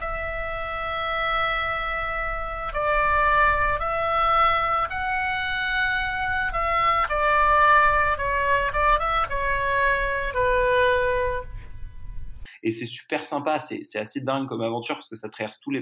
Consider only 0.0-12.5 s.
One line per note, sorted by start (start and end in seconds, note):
0.00 2.73 E5
2.73 3.79 D5
3.79 4.88 E5
4.89 6.53 F#5
6.53 7.07 E5
7.09 8.17 D5
8.17 8.71 C#5
8.73 8.99 D5
8.99 9.26 E5
9.29 10.33 C#5
10.33 11.42 B4